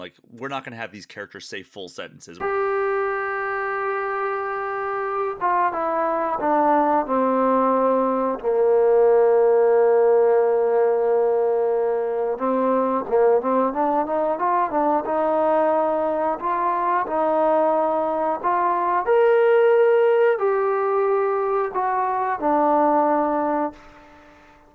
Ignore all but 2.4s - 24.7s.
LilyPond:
\new Staff \with { instrumentName = "trombone" } { \time 4/4 \tempo 4 = 90 g'1~ | g'8 f'8 e'4 d'4 c'4~ | c'4 ais2.~ | ais2. c'4 |
ais8 c'8 d'8 dis'8 f'8 d'8 dis'4~ | dis'4 f'4 dis'2 | f'4 ais'2 g'4~ | g'4 fis'4 d'2 | }